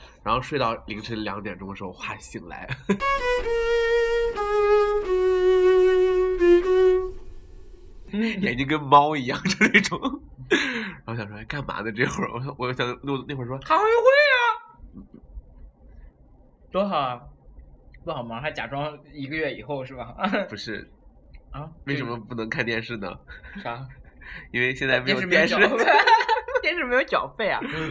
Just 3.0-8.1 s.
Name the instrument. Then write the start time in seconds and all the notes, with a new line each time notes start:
viola
3.00 C#5
3.19 B4
3.44 A#4
4.35 G#4
5.05 F#4
6.39 F4
6.63 F#4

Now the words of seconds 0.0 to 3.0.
然后睡到凌晨两点钟的时候，哗醒来，